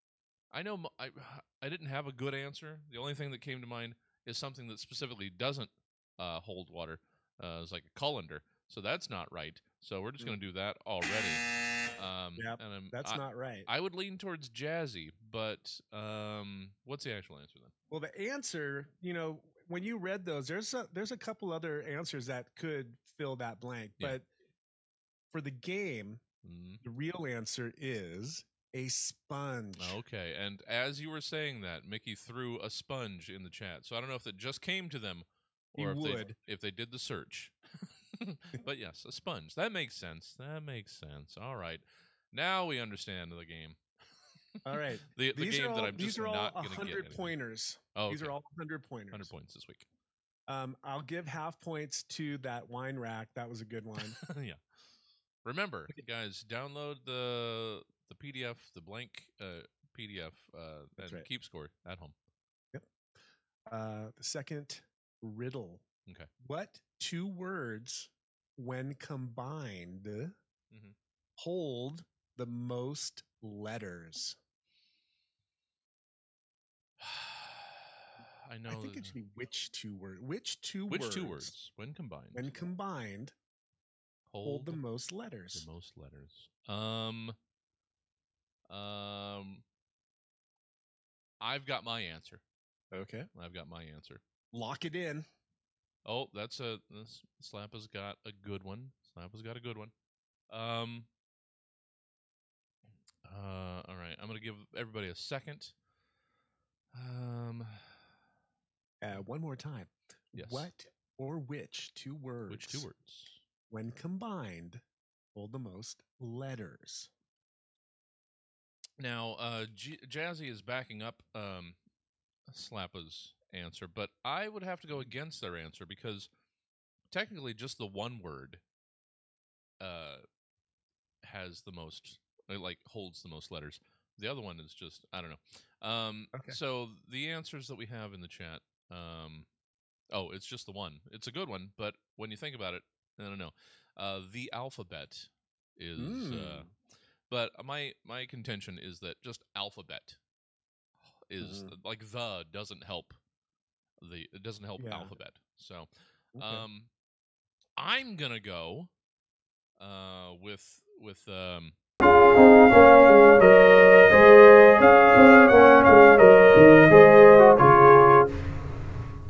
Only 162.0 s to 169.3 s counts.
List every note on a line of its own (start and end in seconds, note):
162.00 162.35 C#4
162.00 162.35 F4
162.00 162.71 G#4
162.00 163.40 F5
162.35 162.71 C4
162.35 162.69 D#4
162.69 163.07 A#3
162.69 163.39 C#4
162.69 164.10 C#5
163.08 163.39 G#3
163.39 164.09 F#3
163.39 164.10 A#4
163.39 164.80 D#5
164.10 164.80 G#3
164.10 165.50 G#4
164.10 164.78 C5
164.78 165.15 C#4
164.78 166.87 C#5
164.78 165.48 F5
165.15 165.50 C4
165.48 165.85 A#3
165.48 166.18 C#4
165.48 165.83 F#5
165.84 166.19 G#3
165.84 166.18 F5
166.18 166.53 F#3
166.18 166.87 A#4
166.18 167.57 D#5
166.56 166.89 D#3
166.89 167.59 G#3
166.89 167.38 G#4
166.89 167.59 C5
167.38 167.56 F#4
167.57 168.29 C#3
167.57 168.28 F4
167.57 168.29 G#4
167.57 168.26 C#5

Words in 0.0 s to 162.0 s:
I know I, I didn't have a good answer. The only thing that came to mind is something that specifically doesn't uh, hold water. Uh, it's like a colander. So that's not right. So we're just going to do that already. Um. Yep, That's I, not right. I would lean towards jazzy, but um, what's the actual answer then? well, the answer, you know, when you read those, there's a there's a couple other answers that could fill that blank, Yeah. but for the game, Mm, the real answer is a sponge. okay, and as you were saying that, Mickey threw a sponge in the chat. So I don't know if it just came to them He or if would. they if they did the search. but yes, a sponge. That makes sense. That makes sense. All right, now we understand the game. All right. The, the these game all, that I'm these just are not going to get. 100 pointers. Oh, These are all 100 pointers. 100 points this week. Um, I'll give half points to that wine rack. That was a good one. yeah. Remember, guys, download the the PDF, the blank uh, PDF, uh, and right. keep score at home. Yep. Uh, the second riddle. Okay. What two words, when combined, Mhm. hold the most letters? I know. I think it should be which two words. Which two which words? two words, when combined, When combined, hold the most letters. the most letters. Um. Um. I've got my answer. Okay. I've got my answer. Lock it in. Oh, that's a this Slap has got a good one. Slap has got a good one. Um. Uh. All right. I'm gonna give everybody a second. Um. Uh, one more time. Yes. What or which two words? Which two words? When combined, hold the most letters. Now, uh, G- Jazzy is backing up um, Slappa's answer, but I would have to go against their answer because technically, just the one word uh, has the most, uh, like, holds the most letters. The other one is just, I don't know. Um, Okay. So the answers that we have in the chat, um, oh, it's just the one. It's a good one, but when you think about it, I don't know. Uh, the alphabet is. Uh, Mm. but my my contention is that just alphabet is Mhm. like the doesn't help the it doesn't help Yeah. alphabet. So Okay. um I'm gonna go uh with with um